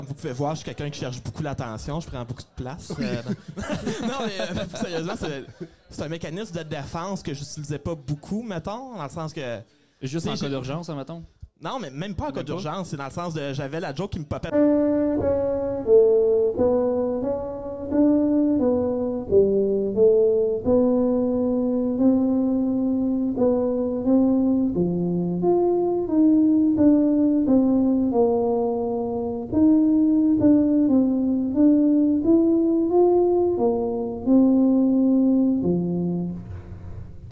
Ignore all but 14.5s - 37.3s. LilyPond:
\new Staff \with { instrumentName = "tuba" } { \time 4/4 \tempo 4 = 88 d'4 cis'4 a4 b4 | cis'4 d'4 b4 g4 | a4 b2 c'4~ | c'4 b4 c'4 f4 |
f'4 dis'4 d'4 c'4 | ais2 dis'4~ dis'16 d'8. | c'4 d'4 e'4 f'4 | ais4 c'2 f4 | }